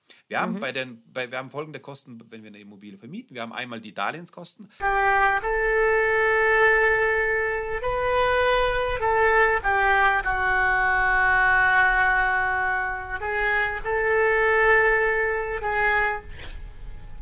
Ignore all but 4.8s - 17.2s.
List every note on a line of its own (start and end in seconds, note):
4.80 5.40 G4
5.42 7.82 A4
7.82 8.99 B4
8.99 9.59 A4
9.63 10.23 G4
10.23 13.20 F#4
13.20 13.80 G#4
13.84 15.61 A4
15.61 16.21 G#4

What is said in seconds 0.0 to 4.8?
Wir haben, mhm. bei den, bei, wir haben folgende Kosten, wenn wir eine Immobilie vermieten. Wir haben einmal die Darlehenskosten.